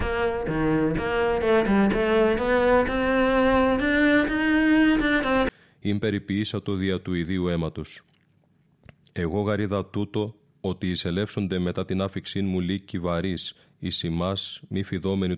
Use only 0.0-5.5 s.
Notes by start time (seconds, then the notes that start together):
0.00 A#3
0.48 D#3
0.97 A#3
1.41 A3
1.66 G3
1.93 A3
2.38 B3
2.87 C4
3.79 D4
4.27 D#4
5.00 D4
5.23 C4